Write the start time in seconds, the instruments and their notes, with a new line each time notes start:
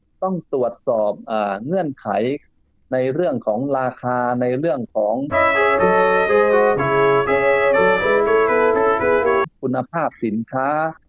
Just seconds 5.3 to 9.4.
5.30 tuba C#4, trombone E4, horn D#5, trumpet E5
5.54 trombone G#4, horn C#5
5.79 tuba F#3, trombone A4, trumpet D#5
6.27 tuba G#3, trombone G#4, horn C5
6.52 trombone F#4
6.75 tuba C#3, trombone E4, horn G#4, trumpet C#5
7.26 tuba C#4, trombone G#4, horn C#5, trumpet E5
7.73 tuba F#3, trombone A4, trumpet D5
7.99 tuba G#3, trombone E4, horn B4
8.25 tuba A3, horn A4, trumpet C#5
8.47 tuba B3, trumpet B4
8.73 tuba C#4, trumpet A4
8.99 tuba B3, horn G#4, trumpet B4
9.20 tuba A#3, horn G4, trumpet C#5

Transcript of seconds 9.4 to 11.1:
คุณภาพสินค้า